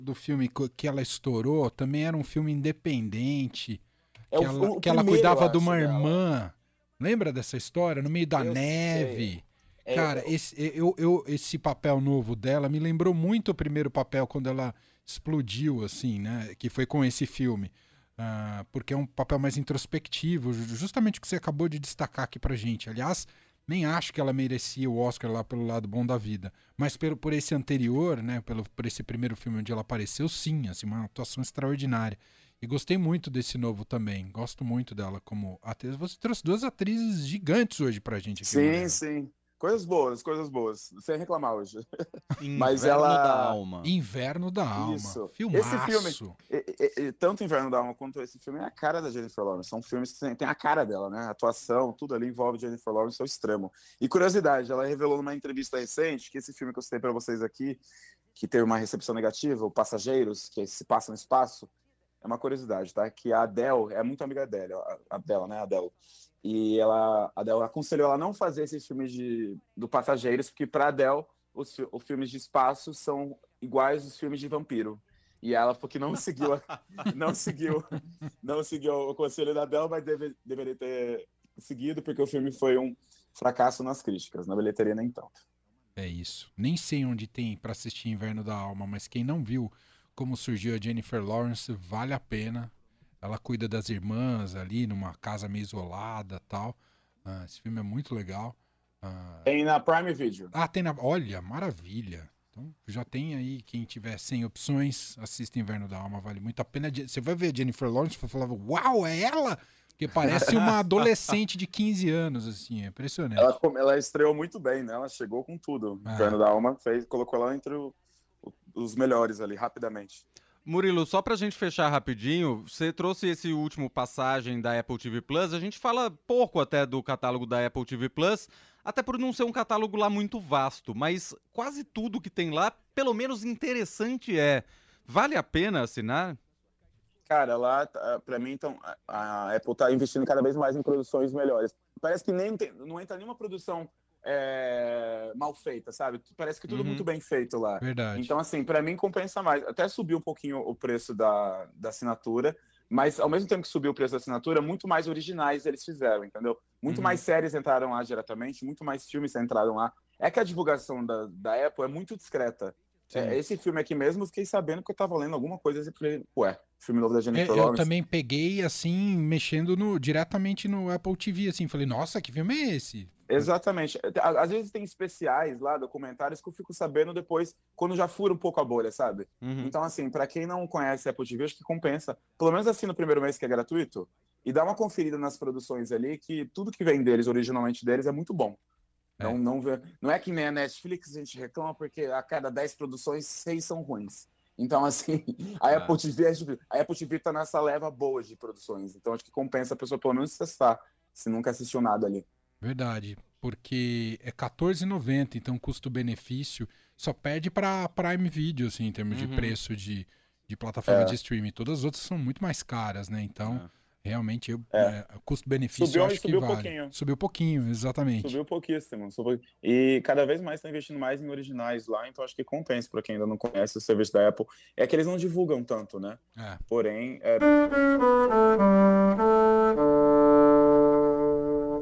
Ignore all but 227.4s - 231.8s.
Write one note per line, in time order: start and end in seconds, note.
227.40 227.68 D4
227.70 227.99 C#4
227.99 228.28 B3
228.29 228.57 A3
228.57 229.16 G3
229.16 229.74 A3
229.74 231.80 D3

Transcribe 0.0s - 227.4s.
do filme que ela estourou? Também era um filme independente. É que, o, ela, o que ela cuidava de uma irmã. Lembra dessa história? No meio da eu neve. É, Cara, eu... Esse, eu, eu, esse papel novo dela me lembrou muito o primeiro papel quando ela explodiu, assim, né? Que foi com esse filme. Uh, porque é um papel mais introspectivo, justamente o que você acabou de destacar aqui pra gente. Aliás, nem acho que ela merecia o Oscar lá pelo lado bom da vida. Mas pelo, por esse anterior, né, pelo, por esse primeiro filme onde ela apareceu, sim, assim, uma atuação extraordinária. E gostei muito desse novo também. Gosto muito dela como atriz. Você trouxe duas atrizes gigantes hoje pra gente aqui. Sim, sim. Coisas boas, coisas boas. Sem reclamar hoje. Inverno Mas ela. da Alma. Inverno da Alma. Isso. Filmaço. Esse filme, e, e, tanto Inverno da Alma quanto esse filme, é a cara da Jennifer Lawrence. São filmes que tem a cara dela, né? A atuação, tudo ali envolve Jennifer Lawrence ao extremo. E curiosidade, ela revelou numa entrevista recente que esse filme que eu citei para vocês aqui, que teve uma recepção negativa, o Passageiros, que se passa no espaço, é uma curiosidade, tá? Que a Adele é muito amiga dela, a dela, né? A Adele. E ela, a Adele aconselhou ela não fazer esses filmes de, do Passageiros, porque para Adele os, os filmes de espaço são iguais aos filmes de vampiro. E ela falou que não seguiu, não seguiu, não seguiu o conselho da Adele, mas deve, deveria ter seguido, porque o filme foi um fracasso nas críticas, na bilheteria nem tanto. É isso. Nem sei onde tem para assistir Inverno da Alma, mas quem não viu como surgiu a Jennifer Lawrence, vale a pena. Ela cuida das irmãs ali numa casa meio isolada tal. Uh, esse filme é muito legal. Uh... Tem na Prime Video. Ah, tem na. Olha, maravilha. Então já tem aí, quem tiver 100 opções, assista Inverno da Alma, vale muito a pena. Você vai ver a Jennifer Lawrence e falar, uau, é ela? Porque parece uma adolescente de 15 anos, assim, é impressionante. Ela, ela estreou muito bem, né? Ela chegou com tudo. Ah. Inverno da Alma fez, colocou ela entre o, os melhores ali, rapidamente. Murilo, só pra gente fechar rapidinho, você trouxe esse último passagem da Apple TV Plus. A gente fala pouco até do catálogo da Apple TV Plus, até por não ser um catálogo lá muito vasto, mas quase tudo que tem lá, pelo menos interessante é. Vale a pena assinar? Cara, lá, tá, pra mim, então, a Apple tá investindo cada vez mais em produções melhores. Parece que nem tem, não entra nenhuma produção é, mal feita, sabe? Parece que tudo uhum. muito bem feito lá. Verdade. Então, assim, para mim compensa mais. Até subiu um pouquinho o preço da, da assinatura, Mas ao mesmo tempo que subiu o preço da assinatura, muito mais originais eles fizeram, entendeu? Muito uhum. mais séries entraram lá diretamente, muito mais filmes entraram lá. É que a divulgação da, da Apple é muito discreta. É, esse filme aqui mesmo, eu fiquei sabendo que eu tava lendo alguma coisa e falei, ué, filme novo da Jennifer é, Lawrence. Eu também peguei, assim, mexendo no, diretamente no Apple TV, assim, falei, nossa, que filme é esse? Exatamente. Às vezes tem especiais lá, documentários, que eu fico sabendo depois, quando já fura um pouco a bolha, sabe? Uhum. Então, assim, para quem não conhece Apple TV, acho que compensa, pelo menos assim no primeiro mês que é gratuito, e dá uma conferida nas produções ali, que tudo que vem deles, originalmente deles, é muito bom. Não, é. não, vê, não é que nem a Netflix a gente reclama porque a cada 10 produções, 6 são ruins. Então, assim, a é. Apple TV, a Apple TV tá nessa leva boa de produções. Então, acho que compensa a pessoa pelo menos testar, se nunca assistiu nada ali. Verdade, porque é R$14,90, então custo-benefício só perde para Prime Video, assim, em termos uhum. de preço de, de plataforma é. de streaming. Todas as outras são muito mais caras, né? Então, é. Realmente, eu, é. é, custo-benefício subiu, acho subiu que vale. um pouquinho. Subiu pouquinho, exatamente. Subiu pouquíssimo. Subiu... E cada vez mais está investindo mais em originais lá, então acho que compensa para quem ainda não conhece o serviço da Apple. É que eles não divulgam tanto, né? É. Porém, é